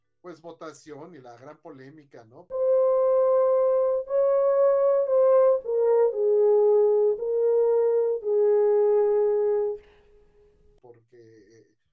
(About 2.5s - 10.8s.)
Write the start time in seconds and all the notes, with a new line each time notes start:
2.50 C5
4.07 C#5
5.07 C5
5.64 A#4
6.12 G#4
7.18 A#4
8.22 G#4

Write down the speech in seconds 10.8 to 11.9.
Porque